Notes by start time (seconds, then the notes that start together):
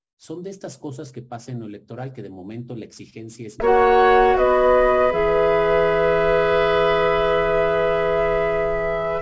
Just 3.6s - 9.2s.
3.60 A#3 F#4 C#5 F#5
4.37 B3 B4 D#5
5.10 E3 G#4 E5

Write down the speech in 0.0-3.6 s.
son de estas cosas que pasan en lo electoral que de momento la exigencia es